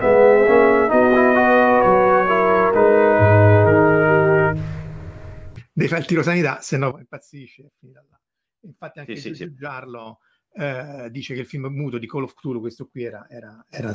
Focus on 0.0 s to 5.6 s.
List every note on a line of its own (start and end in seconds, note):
0.00 0.48 G#3
0.00 0.45 B3
0.00 0.91 G#4
0.00 0.90 E5
0.47 0.91 A#3
0.47 0.87 C#4
0.87 1.82 B3
0.87 1.10 D#4
0.87 1.36 F#4
0.87 1.81 D#5
1.15 1.34 E4
1.34 2.25 F#4
1.34 2.26 B4
1.81 2.73 F#3
1.81 2.72 C#5
2.26 2.73 E4
2.26 3.17 A#4
2.73 3.19 G#3
2.73 4.55 D#4
2.73 3.65 B4
3.19 3.63 G#2
3.19 4.07 G#4
3.63 4.54 D#3
3.63 4.56 A#4
4.07 4.52 G4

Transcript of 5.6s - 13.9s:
Devi fare il tiro sanità, se no e là. Infatti anche sì, sì, Giarlo eh, dice che il film muto di Call of Cthulhu, questo qui era, era, era